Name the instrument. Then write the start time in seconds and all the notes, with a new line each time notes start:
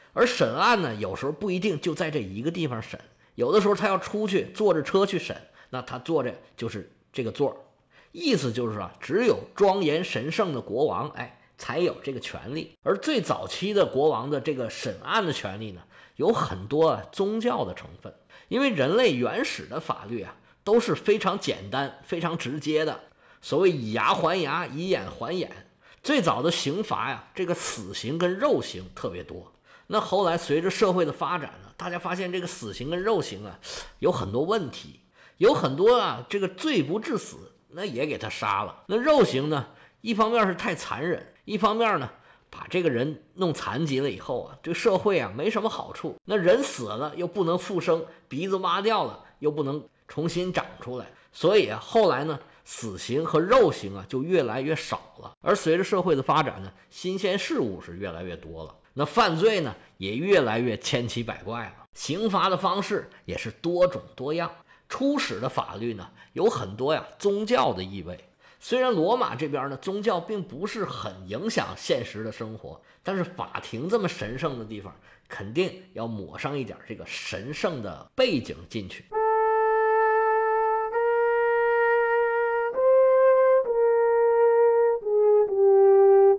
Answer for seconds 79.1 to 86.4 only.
horn
79.11 A4
80.91 A#4
82.74 C5
83.65 A#4
85.01 G#4
85.47 G4